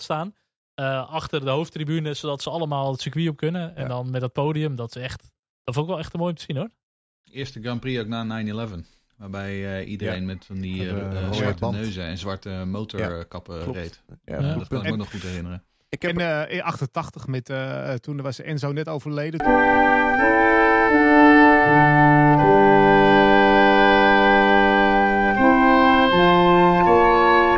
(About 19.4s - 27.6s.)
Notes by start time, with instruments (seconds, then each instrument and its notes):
19.40 tuba B3, saxophone D4, oboe G4, flute G5
20.16 tuba C#4, saxophone E4, oboe A4
20.89 tuba D4, saxophone D4, flute F#5
21.66 tuba D3
22.37 tuba G3, oboe B4, flute G5
25.35 tuba C4, saxophone E4, oboe C5
26.10 tuba F3, saxophone F4, flute A5
26.85 tuba A#3, oboe C#5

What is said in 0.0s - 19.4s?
staan. Eh, achter de hoofdtribune, zodat ze allemaal het circuit op kunnen. En Ja. dan met dat podium, dat is echt... Dat vond ik wel echt een mooi om te zien hoor. Eerste Grand Prix ook na 9-11. Waarbij eh, iedereen Ja. met van die eh, rode zwarte neuzen en zwarte motorkappen reed. Ja, Dat kan ik punt. me nog goed herinneren. Ik heb En eh, in 88 met, eh, toen was Enzo net overleden.